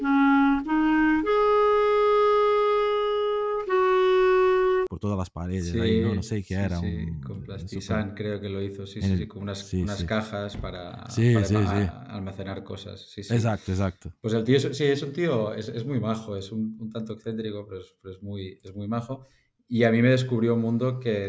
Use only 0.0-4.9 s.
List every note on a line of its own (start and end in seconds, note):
0.00 0.61 C#4
0.65 1.23 D#4
1.23 3.65 G#4
3.67 4.87 F#4